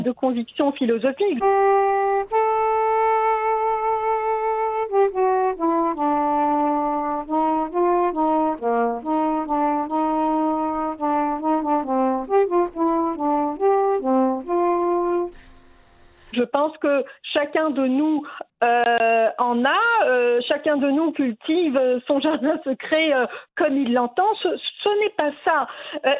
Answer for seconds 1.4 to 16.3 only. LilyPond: \new Staff \with { instrumentName = "saxophone" } { \time 4/4 \tempo 4 = 138 g'2 a'2~ | a'1 | g'8 fis'4 e'4 d'4.~ | d'4. dis'4 f'4 dis'8~ |
dis'8 ais4 dis'4 d'4 dis'8~ | dis'2 d'4 dis'8 d'8 | c'4 g'8 f'8 e'4 d'4 | g'4 c'4 f'2 | }